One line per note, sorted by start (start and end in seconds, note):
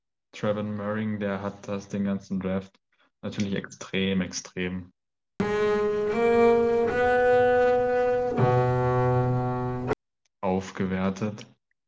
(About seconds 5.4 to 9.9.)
5.40 6.13 G#3
6.13 6.89 A#3
6.89 8.38 B3
8.38 9.90 B2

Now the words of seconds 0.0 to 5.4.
Trevor Murray, der hat das den ganzen Draft natürlich extrem, extrem